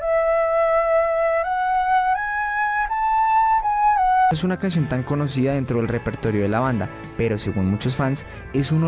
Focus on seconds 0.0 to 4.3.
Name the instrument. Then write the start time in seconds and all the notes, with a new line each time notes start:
flute
0.00 E5
1.44 F#5
2.14 G#5
2.88 A5
3.62 G#5
3.96 F#5